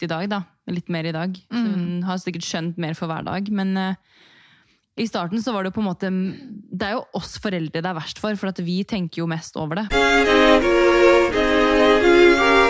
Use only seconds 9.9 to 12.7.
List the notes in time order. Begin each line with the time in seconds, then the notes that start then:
9.91 C#4 G#4 F5
10.24 C4 D#4 D#5
10.59 A#3 F4 A#4 C#5
11.30 C4 D#4 G#4 D#5
12.00 C#4 F4 F5
12.37 G4 A#4